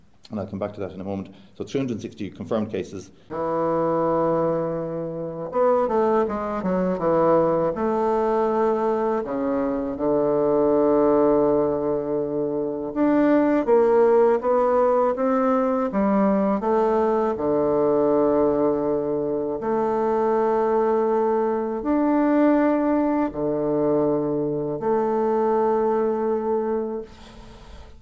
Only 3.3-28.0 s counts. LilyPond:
\new Staff \with { instrumentName = "bassoon" } { \time 4/4 \tempo 4 = 81 e2. b8 a8 | gis8 fis8 e4 a2 | cis4 d2.~ | d4 d'4 ais4 b4 |
c'4 g4 a4 d4~ | d2 a2~ | a4 d'2 d4~ | d4 a2. | }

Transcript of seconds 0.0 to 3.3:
and I'll come back to that in a moment. So 360 confirmed cases,